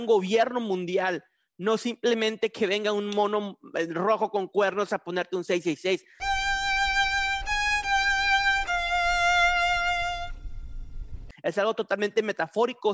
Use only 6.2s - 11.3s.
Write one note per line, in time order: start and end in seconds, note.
6.20 7.42 G5
7.46 7.83 G#5
7.83 8.64 G5
8.67 10.30 F5